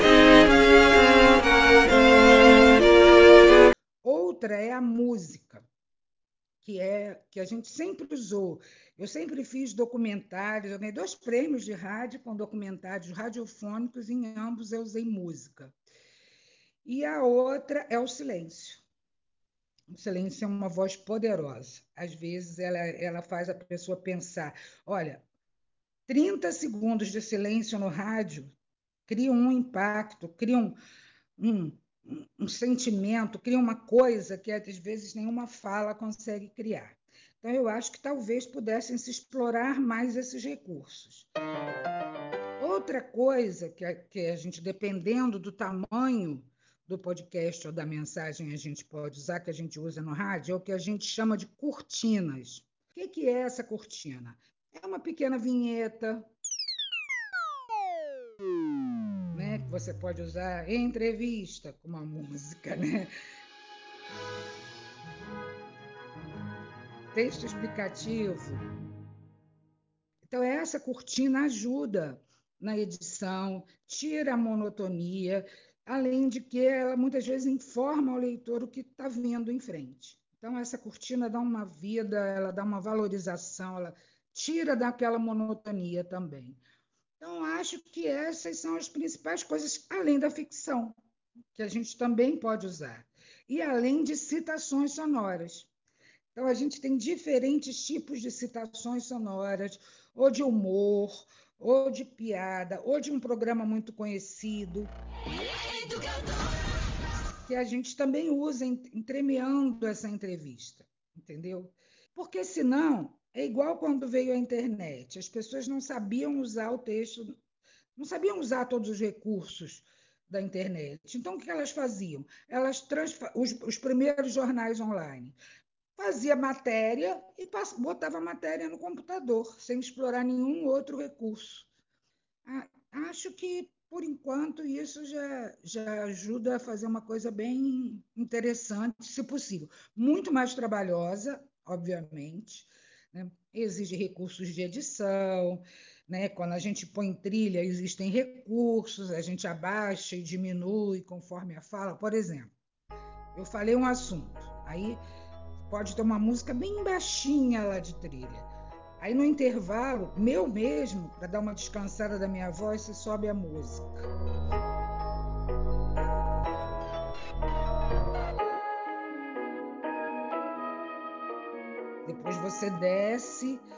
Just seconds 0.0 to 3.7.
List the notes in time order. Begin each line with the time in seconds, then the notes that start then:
0.00 C4 D#4 G#4 D#5
0.46 C#4 F5
0.94 C4
1.39 A#3 A#4 F#5
1.87 A3 C4 C5 F5
2.78 A#3 F4 A#4 D5
3.48 B3 G#4